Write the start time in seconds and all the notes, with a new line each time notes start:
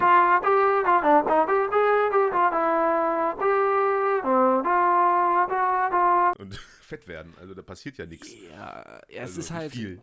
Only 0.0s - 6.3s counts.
0.00 F4
0.43 G4
0.85 F4
1.02 D4
1.28 D#4
1.47 G4
1.71 G#4
2.11 G4
2.32 F4
2.52 E4
3.40 G4
4.23 C4
4.64 F4
5.49 F#4
5.91 F4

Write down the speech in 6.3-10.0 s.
und fett werden. Also da passiert ja nichts. Ja, ja also es ist halt viel.